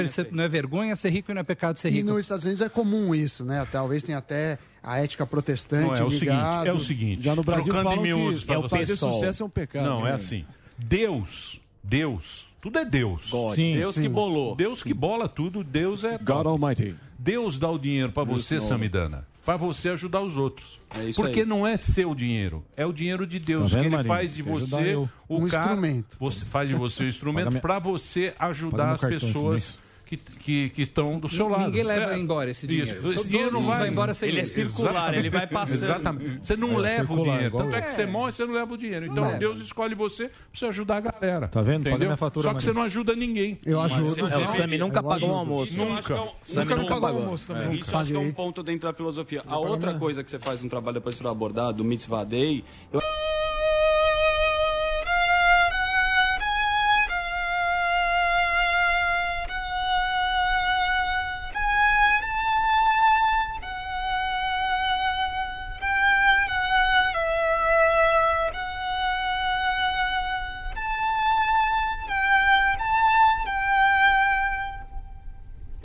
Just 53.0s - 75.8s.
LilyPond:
\new Staff \with { instrumentName = "violin" } { \time 4/4 \tempo 4 = 88 dis''2. f''4 | fis''4 gis''4 f''2~ | f''4. fis''2~ fis''8~ | fis''8 gis''4 a''2 fis''8~ |
fis''2~ fis''8. g''4 fis''16~ | fis''8. e''2 fis''4~ fis''16~ | fis''2 a''2 | g''4 a''4 g''2 | }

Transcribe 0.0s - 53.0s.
perce- não é vergonha ser rico e não é pecado ser E rico. nos Estados Unidos é comum isso, né? Talvez tenha até a ética protestante. Não, é o seguinte, é o seguinte. Já no Brasil trocando falam em miúdos que pra é o fazer sucesso é um pecado. Não, é né? assim. Deus, Deus, tudo é Deus. Sim, Deus que sim. bolou. Deus que bola tudo, Deus é God Almighty. Deus dá o dinheiro pra Deus você. Samidana, pra você ajudar os outros. É isso Porque aí. não é seu dinheiro, é o dinheiro de Deus Tá vendo, que ele Marinho? faz de Quer você o Um cara, instrumento. Você faz de você o instrumento pra você ajudar as pessoas. Que que que estão do seu lado. Ninguém leva É, embora esse isso. dinheiro. Esse Todo dinheiro não vai, vai embora sem Ele é ele. circular, ele vai passando. Exatamente. Você não É, leva o circular, dinheiro. igual- Tanto é que você morre, você não leva o dinheiro. Então leva. Deus escolhe você pra você ajudar a galera. Tá vendo? Entendeu? minha fatura, Só que você não ajuda ninguém. Eu ajudo. É, o Sami nunca Eu pagou um almoço. Isso é um- Sami Nunca nunca pagou pagou. almoço também. É. Isso acho que é um Paguei. ponto dentro da filosofia. A outra coisa que você faz um trabalho depois para abordar, do Mitzvah Day, eu